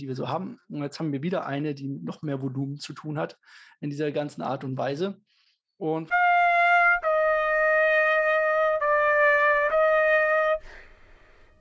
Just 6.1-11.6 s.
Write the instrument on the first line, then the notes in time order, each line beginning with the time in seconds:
trumpet
6.10 F5
7.03 D#5
8.80 D5
9.70 D#5